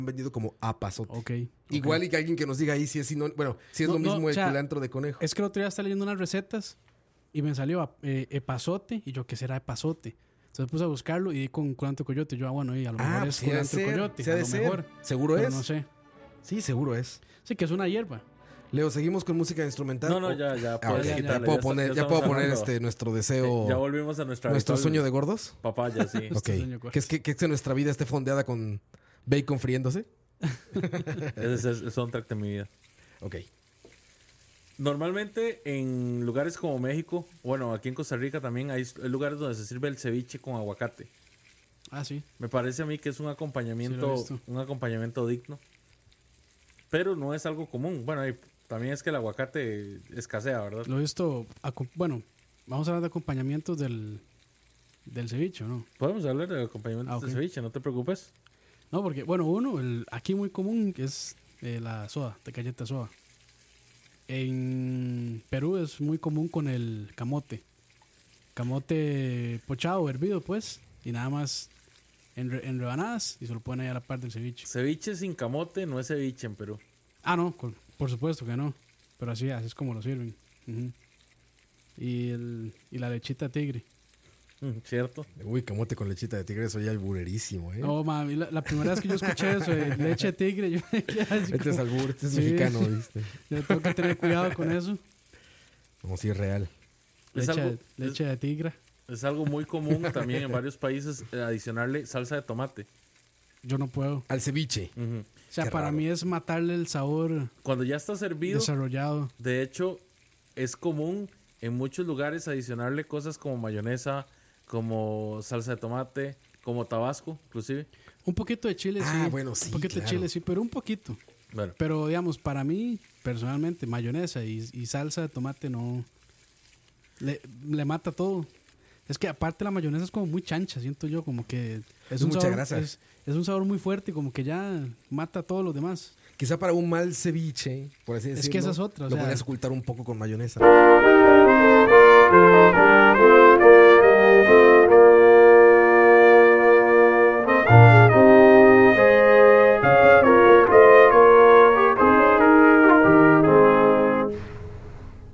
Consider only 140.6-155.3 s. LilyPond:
<<
  \new Staff \with { instrumentName = "trumpet" } { \time 4/4 \tempo 4 = 140 ais'2 c''4 d''4 | c''4 ais'4 c''4 d''4 | dis''2 d''2~ | d''1 |
dis''8 f''4 dis''2~ dis''8~ | dis''4. f''4 cis''4 dis''8~ | dis''8 cis''2 c''4 ais'8~ | ais'2 gis'2 | }
  \new Staff \with { instrumentName = "horn" } { \time 4/4 f'4 g'4~ g'16 a'8. ais'4 | a'4 g'4 f'2 | g'4 f'2.~ | f'1 |
a'8 ais'8 gis'8 g'2 c''8~ | c''4. cis''4 f'4 c''8~ | c''8 ais'2 dis'4.~ | dis'1 | }
  \new Staff \with { instrumentName = "trombone" } { \time 4/4 d'4 dis'2 f'4~ | f'8 dis'8 d'4 c'4 ais4~ | ais4 c'4 ais2~ | ais1 |
c'8 d'4 dis'2 gis'8~ | gis'2~ gis'8 ais'4 f'8~ | f'2 g'8 gis'4.~ | gis'8 g'16 f'16 g'4 c'2 | }
  \new Staff \with { instrumentName = "tuba" } { \time 4/4 ais4 dis'8 d'8 c'4 ais4 | f4 g4 a4 ais4 | g4 a4 ais2~ | ais1~ |
ais8 ais,4 c'2 gis8~ | gis4. cis8 cis'8 c'8 ais8 a8~ | a8 ais2 c'8 cis'8 dis'8~ | dis'4 dis4 gis2 | }
>>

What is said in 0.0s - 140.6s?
han vendido como apazote. Ok. Igual y que alguien que nos diga ahí si es sino, bueno, si es No, lo no, mismo o el sea, culantro de conejo. Es que el otro día estaba leyendo unas recetas y me salió eh, epazote y yo, ¿qué será epazote? Entonces puse a buscarlo y di con culantro coyote. Yo, ah, bueno, y a lo mejor es sí ha de culantro coyote. A de lo ser. mejor. Seguro Pero es. no sé. Sí, seguro es. Sí, que es una hierba. Leo, seguimos con música instrumental. No, no, ya, ya. Ah, puedes ok, ya, puedo poner, ya puedo poner este nuestro deseo, Ya volvimos a nuestra nuestro habitual sueño de gordos. papaya, sí. Ok. Que es que, que es que nuestra vida esté fondeada con bacon friéndose. Ese es el soundtrack de mi vida. Ok. Normalmente en lugares como México, bueno, aquí en Costa Rica también hay hay lugares donde se sirve el ceviche con aguacate. Ah, sí. Me parece a mí que es un acompañamiento, un acompañamiento digno. Pero no es algo común. Bueno, y también es que el aguacate escasea, ¿verdad? Lo he visto. Bueno, vamos a hablar de acompañamientos del, del ceviche, ¿o ¿no? Podemos hablar de acompañamiento Ah, ok. de ceviche, no te preocupes. No, porque, bueno, uno, el, aquí muy común es eh, la soda, de galleta soda. En Perú es muy común con el camote. Camote pochado, hervido, pues. Y nada más en, re- en rebanadas y se lo ponen ahí a la par del ceviche. Ceviche sin camote no es ceviche en Perú. Ah, no, con- por supuesto que no. Pero así, así es como lo sirven. Y, el, y la lechita tigre. Mm, ¿Cierto? Uy, camote con lechita de tigre, eso ya alburerísimo, ¿eh? No, mami, la, la primera vez que yo escuché eso de leche de tigre, yo ya así Este es albur, este es Sí. mexicano, ¿viste? Yo tengo que tener cuidado con eso. Como si es real. Es Leche, algo- leche de tigre. Es algo muy común también en varios países eh, adicionarle salsa de tomate. Yo no puedo. Al ceviche. O sea, Qué para raro. mí es matarle el sabor Cuando ya está servido, desarrollado. de hecho, es común en muchos lugares adicionarle cosas como mayonesa, como salsa de tomate, como tabasco, inclusive. Un poquito de chile, Ah, sí. bueno, sí, Un poquito claro. de chile, sí, pero un poquito. Bueno, Pero digamos, para mí, personalmente, mayonesa y, y salsa de tomate no. Le, le mata todo. Es que aparte la mayonesa es como muy chancha, siento yo, como que es, un mucha sabor, grasa. Es, es un sabor muy fuerte y como que ya mata a todos los demás. Quizá para un mal ceviche, por así Es que esa es otra, o Lo sea, podrías ocultar un poco con mayonesa.